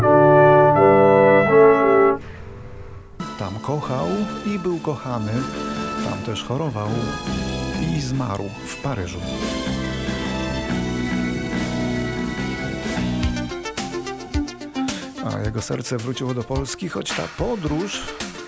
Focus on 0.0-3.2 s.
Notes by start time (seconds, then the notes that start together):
0.00 D3 D4 F#4 D5
0.74 G3 B4 E5
1.45 A3 C#4 A4
1.82 G4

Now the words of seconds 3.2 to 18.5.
tam kochał i był kochany. Tam też chorował i zmarł w Paryżu. A jego serce wróciło do Polski, choć ta podróż